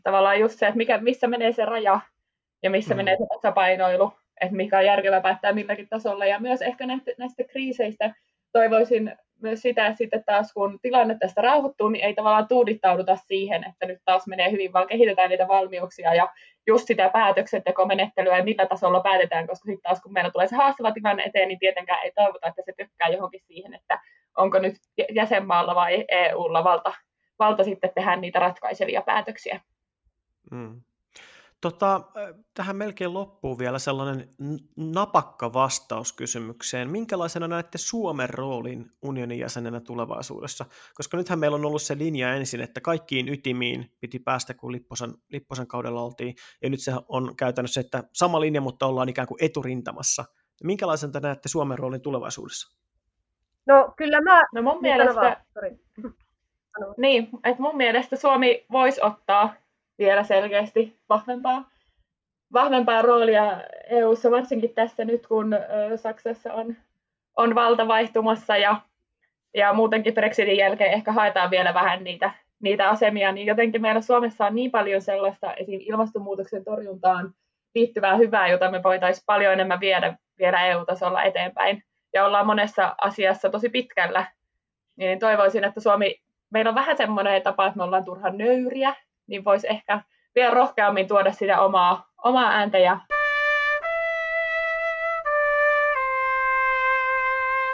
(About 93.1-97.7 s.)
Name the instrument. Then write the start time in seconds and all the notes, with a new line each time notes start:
trumpet
93.10 D5
93.82 E5
95.24 D5
95.95 C5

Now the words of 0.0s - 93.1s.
tavallaan just se, että mikä, missä menee se raja ja missä mm. menee se tasapainoilu, että mikä on järkevää päättää milläkin tasolla. Ja myös ehkä näistä, näistä kriiseistä toivoisin myös sitä, että sitten taas kun tilanne tästä rauhoittuu, niin ei tavallaan tuudittauduta siihen, että nyt taas menee hyvin, vaan kehitetään niitä valmiuksia ja just sitä päätöksentekomenettelyä ja millä tasolla päätetään, koska sitten taas kun meillä tulee se haastava tilanne eteen, niin tietenkään ei toivota, että se tykkää johonkin siihen, että onko nyt jäsenmaalla vai EUlla valta, valta sitten tehdä niitä ratkaisevia päätöksiä. Mm. Tota, tähän melkein loppuu vielä sellainen napakka vastaus kysymykseen. Minkälaisena näette Suomen roolin unionin jäsenenä tulevaisuudessa? Koska nythän meillä on ollut se linja ensin, että kaikkiin ytimiin piti päästä, kun Lipposen, Lipposen kaudella oltiin. Ja nyt se on käytännössä, että sama linja, mutta ollaan ikään kuin eturintamassa. Minkälaisena näette Suomen roolin tulevaisuudessa? No kyllä mä... No mun mielestä... Niin, että mun mielestä Suomi voisi ottaa vielä selkeästi vahvempaa, vahvempaa roolia EU-ssa, varsinkin tässä nyt, kun Saksassa on on valta vaihtumassa ja, ja muutenkin Brexitin jälkeen ehkä haetaan vielä vähän niitä, niitä asemia, niin jotenkin meillä Suomessa on niin paljon sellaista esim. ilmastonmuutoksen torjuntaan liittyvää hyvää, jota me voitaisiin paljon enemmän viedä, viedä EU-tasolla eteenpäin. Ja ollaan monessa asiassa tosi pitkällä. Niin toivoisin, että Suomi, meillä on vähän semmoinen tapa, että me ollaan turhan nöyriä, niin voisi ehkä vielä rohkeammin tuoda sitä omaa, omaa ääntä ja